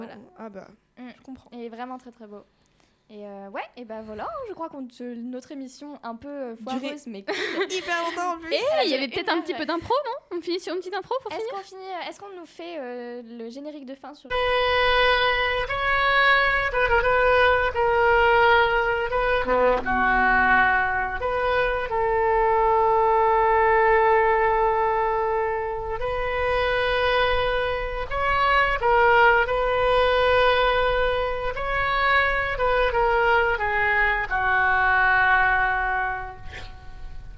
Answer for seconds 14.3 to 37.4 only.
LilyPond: \new Staff \with { instrumentName = "oboe" } { \time 4/4 \tempo 4 = 87 b'2 cis''4. b'16 ais'16 | b'4 ais'2 b'8 b8 | fis'2 b'4 a'4~ | a'1~ |
a'4 b'2. | cis''4 ais'4 b'2~ | b'4 cis''4. b'8 ais'4 | gis'4 fis'2. | }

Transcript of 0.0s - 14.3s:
voilà. Ah bah, Mm. je comprends. Et vraiment très très beau. Et euh, ouais, et bah voilà, je crois qu'on te- notre émission un peu euh, foireuse, mais cool. Hyper longtemps en plus. Et a il y avait peut-être un petit peu d'impro, non? On finit sur une petite impro pour finir? Est-ce qu'on finit Est-ce qu'on nous fait euh, le générique de fin sur